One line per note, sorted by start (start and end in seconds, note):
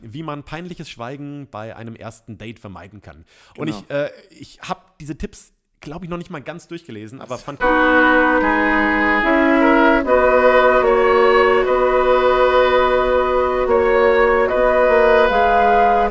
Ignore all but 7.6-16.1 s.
7.60 8.40 B3
7.60 9.21 D#4
7.60 8.41 F#4
7.60 9.21 B4
8.41 9.22 G#3
8.41 9.60 G#4
9.21 10.04 C#4
9.21 10.03 E4
9.21 10.04 E5
9.60 10.01 A#4
10.04 10.81 B3
10.04 15.30 F#4
10.04 10.85 B4
10.04 10.83 D#5
10.81 11.62 A#3
10.81 11.64 C#5
11.64 13.66 B3
11.64 13.67 B4
11.64 13.67 D#5
13.66 14.47 A#3
13.66 14.47 C#5
13.66 14.49 C#5
14.47 16.10 B4
14.47 15.28 D#5
14.54 14.88 B3
14.88 15.29 A#3
15.28 16.10 G#3
15.28 16.10 G#4
15.28 16.09 F5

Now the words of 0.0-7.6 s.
Ähm, wie man peinliches Schweigen bei einem ersten Date vermeiden kann. Und Genau. ich, äh, ich habe diese Tipps, glaube ich, noch nicht mal ganz durchgelesen, aber fand